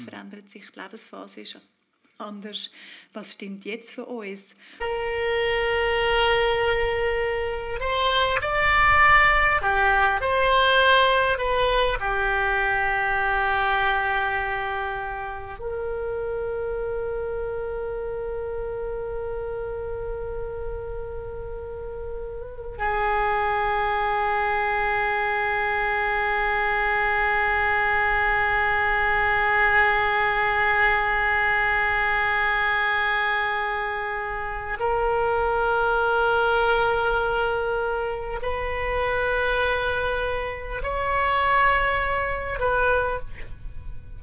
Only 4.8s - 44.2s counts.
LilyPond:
\new Staff \with { instrumentName = "oboe" } { \time 4/4 \tempo 4 = 50 ais'2~ ais'8 c''8 d''4 | g'8 c''4 b'8 g'2~ | g'4 ais'2.~ | ais'2. gis'4~ |
gis'1~ | gis'1~ | gis'4 ais'2. | b'2 cis''4. b'8 | }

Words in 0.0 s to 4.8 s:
verändert sich, die Lebensphase ist anders. Was stimmt jetzt für uns?